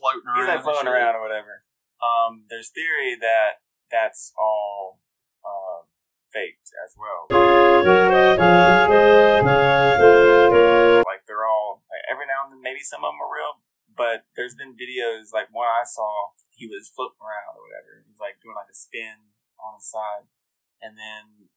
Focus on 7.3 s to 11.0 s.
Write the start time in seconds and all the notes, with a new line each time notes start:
7.30 C#4 F4 G#4 C#5
7.83 F#3 F#4 A#4
8.09 C5 D#5
8.36 F3 G#4 C#5 F5
8.65 F#3
8.87 G#3 C5 D#5
9.41 C#3 C#5 F5
9.97 A3 F4 C5
10.50 A#3 A#4 C#5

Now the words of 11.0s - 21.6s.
Like they're all like every now and then, maybe some of them are real, but there's been videos like one I saw. He was flipping around or whatever. He was like doing like a spin on his side, and then